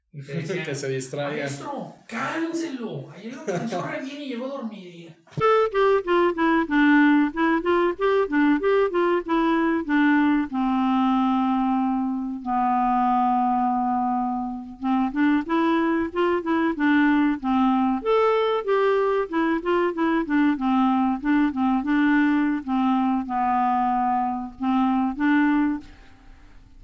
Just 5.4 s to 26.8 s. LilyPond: \new Staff \with { instrumentName = "clarinet" } { \time 4/4 \tempo 4 = 94 a'8 g'8 f'8 e'8 d'4 e'8 f'8 | g'8 d'8 g'8 f'8 e'4 d'4 | c'2. b4~ | b2~ b8. c'8 d'8 e'16~ |
e'8. f'8 e'8 d'4 c'4 a'16~ | a'8. g'4 e'8 f'8 e'8 d'8 c'16~ | c'8. d'8 c'8 d'4~ d'16 c'4 | b2 c'4 d'4 | }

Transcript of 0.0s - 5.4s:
Y te decían, que se distraiga. Maestro, cánselo. Ayer lo cansó re bien y llegó dormidito.